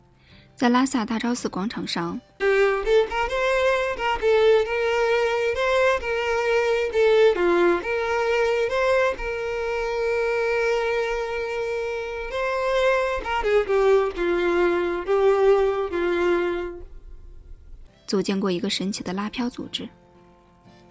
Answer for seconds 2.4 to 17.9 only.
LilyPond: \new Staff \with { instrumentName = "violin" } { \time 4/4 \tempo 4 = 133 g'4 a'8 ais'8 c''4. ais'8 | a'4 ais'2 c''4 | ais'2 a'4 f'4 | ais'2 c''4 ais'4~ |
ais'1~ | ais'2 c''2 | ais'8 gis'8 g'4 f'2 | g'2 f'2 | }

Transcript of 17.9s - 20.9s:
组建过一个神奇的拉票组织。